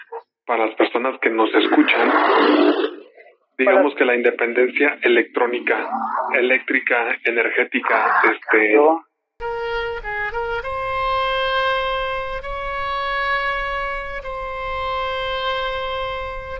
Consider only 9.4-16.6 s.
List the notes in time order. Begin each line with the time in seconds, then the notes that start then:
9.40 A#4
10.03 G#4
10.32 A#4
10.63 C5
12.42 C#5
14.23 C5